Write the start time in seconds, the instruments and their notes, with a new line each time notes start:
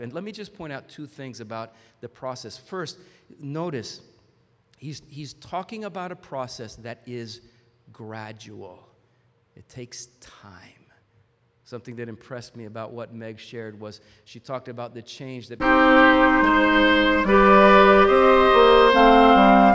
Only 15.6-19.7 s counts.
15.60 bassoon C4, clarinet D#4, oboe G4, flute C5
16.41 bassoon G#3, oboe C5
17.24 bassoon G3, clarinet G4, oboe B4, flute D5
18.06 bassoon C4, oboe C5, flute D#5
18.53 bassoon A#3
18.92 bassoon A3, clarinet C4, flute F5
19.34 bassoon G3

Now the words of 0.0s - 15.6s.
And let me just point out two things about the process. First, notice he's, he's talking about a process that is gradual, it takes time. Something that impressed me about what Meg shared was she talked about the change that